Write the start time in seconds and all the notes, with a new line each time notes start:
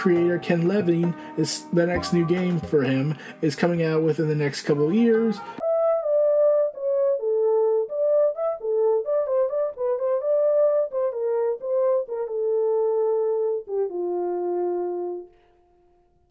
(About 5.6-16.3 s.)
5.60 E5
6.03 D5
6.74 C#5
7.19 A4
7.88 D5
8.35 E5
8.60 A4
9.04 D5
9.27 C5
9.49 D5
9.76 B4
9.98 C5
10.21 D5
10.91 C5
11.12 A#4
11.60 C5
12.07 A#4
12.27 A4
13.67 G4
13.89 F4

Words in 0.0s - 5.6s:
creator Ken Levine is the next new game for him is coming out within the next couple of years,